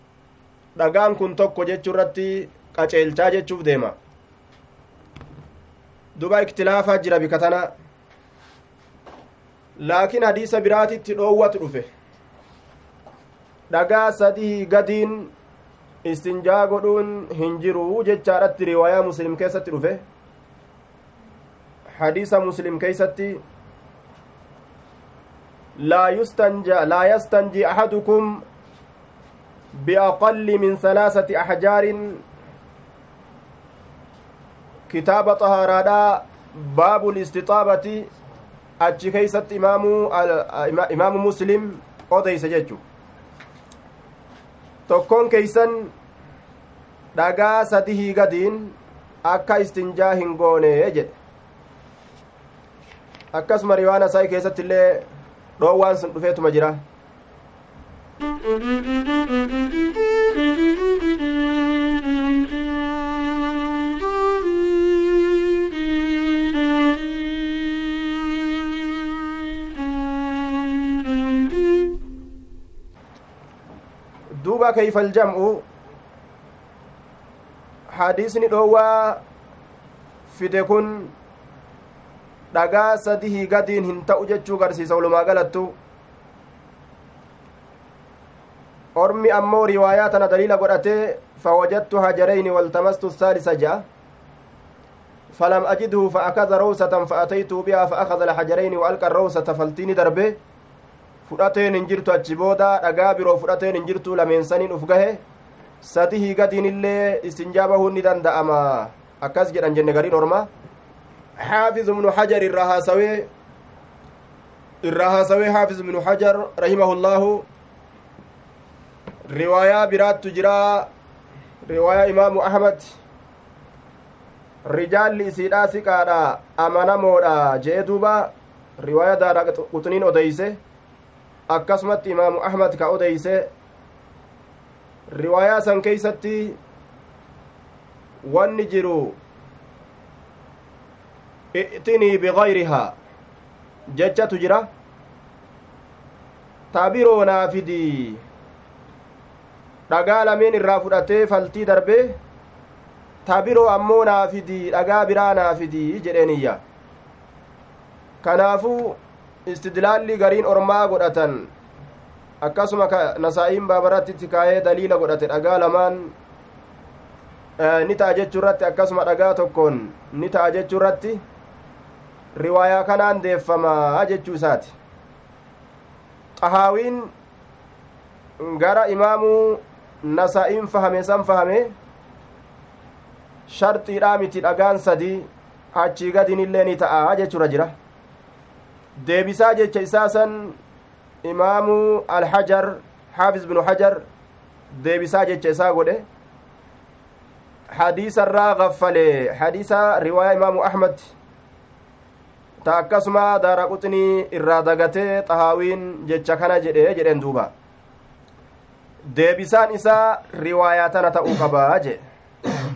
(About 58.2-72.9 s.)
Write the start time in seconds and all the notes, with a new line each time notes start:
58.20 D4
58.43 A3
58.61 B3
58.84 C4
59.06 D4
59.27 B3
59.49 C4
59.72 E4
59.95 A4
60.35 D4
60.56 E4
60.76 F#4
61.01 E4
61.18 D4
62.02 C#4
62.51 D4
64.00 G4
64.42 F4
65.71 D#4
66.53 D4
66.96 D#4
69.76 C#4
71.04 C4
71.52 F4